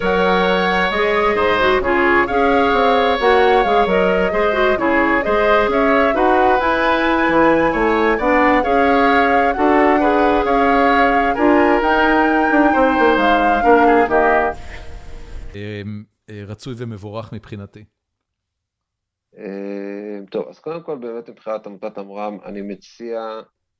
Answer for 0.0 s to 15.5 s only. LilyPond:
<<
  \new Staff \with { instrumentName = "flute" } { \time 4/4 \tempo 4 = 132 fis''2 dis''2 | cis''4 f''2 fis''4 | f''8 dis''2 cis''4 dis''8~ | dis''8 e''4 fis''4 gis''4.~ |
gis''2 fis''4 f''4~ | f''4 fis''2 f''4~ | f''4 gis''4 g''2~ | g''4 f''2 dis''4 | }
  \new Staff \with { instrumentName = "oboe" } { \time 4/4 cis''2. c''4 | gis'4 cis''2.~ | cis''4. c''4 gis'4 c''8~ | c''8 cis''4 b'2~ b'8~ |
b'4 cis''4 d''4 cis''4~ | cis''4 a'4 b'4 cis''4~ | cis''4 ais'2. | c''2 ais'8 gis'8 g'4 | }
  \new Staff \with { instrumentName = "clarinet" } { \time 4/4 ais'2 gis'4. fis'8 | f'4 gis'2 fis'4 | gis'8 ais'4 gis'8 fis'8 e'4 gis'8~ | gis'4. fis'4 e'4.~ |
e'2 d'4 gis'4~ | gis'4 fis'4 gis'2~ | gis'4 f'4 dis'2~ | dis'2 d'4 ais4 | }
  \new Staff \with { instrumentName = "bassoon" } { \time 4/4 fis2 gis4 gis,4 | cis4 cis'4 c'4 ais4 | gis8 fis4 gis4 cis4 gis8~ | gis8 cis'4 dis'4 e'4. |
e4 a4 b4 cis'4~ | cis'4 d'2 cis'4~ | cis'4 d'4 dis'4. d'8 | c'8 ais8 gis4 ais4 dis4 | }
>>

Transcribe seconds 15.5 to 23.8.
רצוי ומבורך מבחינתי. טוב, אז קודם כל, באמת מבחינת עמותת עמרם, אני מציע